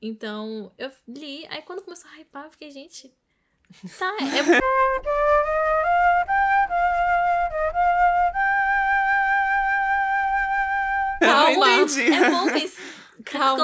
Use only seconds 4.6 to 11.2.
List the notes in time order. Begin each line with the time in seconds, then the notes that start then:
4.60 C5
5.05 D5
5.44 D#5
5.83 F5
6.27 G5
6.68 F5
7.50 D#5
7.72 F5
8.32 G5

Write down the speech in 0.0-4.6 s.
Então, eu li, aí quando começou a hypar, eu fiquei, gente. Tá, é bom.